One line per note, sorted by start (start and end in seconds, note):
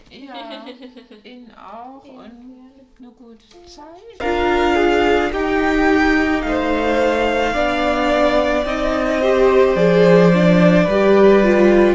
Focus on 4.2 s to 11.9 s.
4.20 5.32 D4
4.20 5.33 F4
4.20 4.75 A#4
4.20 5.31 F5
4.75 5.30 G#4
5.32 6.43 D#4
5.32 7.54 D#4
5.32 6.43 G4
5.32 6.41 G5
6.41 7.55 A3
6.41 7.53 C5
6.41 8.64 F5
7.53 8.65 B3
7.53 8.65 D4
7.53 9.19 D5
8.65 9.75 C4
8.65 9.21 D#4
8.65 9.75 D#5
9.19 9.76 G4
9.19 10.84 C5
9.75 10.86 F3
9.75 10.32 G#4
9.75 11.95 D5
10.33 10.89 D4
10.84 11.95 G3
10.84 11.43 G4
10.84 11.95 B4
11.43 11.95 F4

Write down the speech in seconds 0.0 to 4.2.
Ja, Ihnen auch ja, und eine gute Zeit.